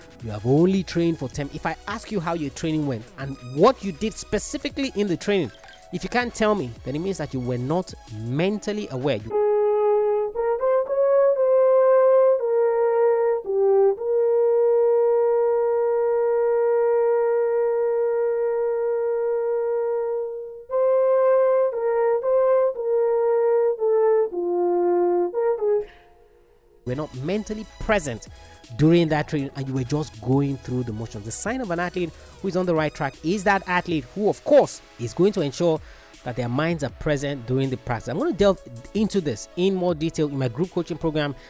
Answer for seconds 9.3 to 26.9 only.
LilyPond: \new Staff \with { instrumentName = "horn" } { \time 4/4 \tempo 4 = 116 gis'2 ais'8 c''8 cis''4 | c''2 ais'2 | g'4 ais'2.~ | ais'1~ |
ais'1~ | ais'2 c''2 | ais'4 c''4 ais'2 | a'4 f'2 ais'8 gis'8 | }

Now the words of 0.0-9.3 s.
You have only trained for 10. If I ask you how your training went and what you did specifically in the training, if you can't tell me, then it means that you were not mentally aware, you